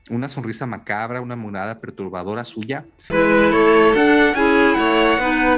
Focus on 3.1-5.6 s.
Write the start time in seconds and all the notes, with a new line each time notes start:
3.10 G#3 E4 B4
3.50 A3 A4 C#5
3.94 D4 F#5
4.34 C#4 E4 G#4 G#5
4.74 A3 C#5 F#5
5.18 B3 D#4 B4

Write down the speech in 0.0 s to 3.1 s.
Una sonrisa macabra, una murada perturbadora suya,